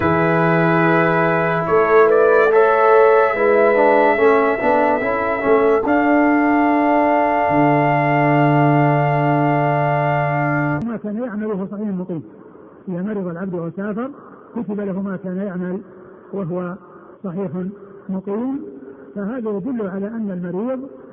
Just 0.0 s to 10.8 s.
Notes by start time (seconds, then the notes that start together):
0.00 E3 E4 G#4 B4
1.66 A3 A4 C#5
2.05 B4 D5
2.51 A4 C#5 E5
3.34 G#3 E4 B4
3.75 D4
4.14 A3 C#4 A4
4.59 B3 D4
5.01 C#4 E4
5.40 A3 C#4
5.82 D4 F5
7.49 D3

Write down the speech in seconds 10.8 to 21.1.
ما كان يعمل وهو صحيح مقيم. إذا مرض العبد أو سافر كتب له ما كان يعمل وهو صحيح مقيم فهذا يدل على أن المريض